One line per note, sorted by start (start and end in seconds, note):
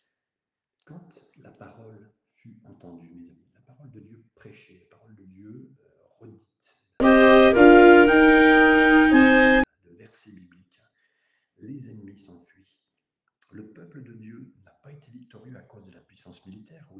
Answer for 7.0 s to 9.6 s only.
7.00 7.53 C4
7.00 7.54 G4
7.00 7.52 C5
7.00 7.54 D#5
7.52 8.08 D4
7.52 8.06 F4
7.52 9.10 A#4
7.52 8.07 F5
8.06 9.64 D#4
8.06 9.12 D#4
8.06 9.12 G5
9.11 9.64 C4
9.11 9.63 C5
9.11 9.64 G#5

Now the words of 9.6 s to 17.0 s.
le verset biblique, les ennemis s'enfuient le peuple de Dieu n'a pas été victorieux à cause de la puissance militaire ou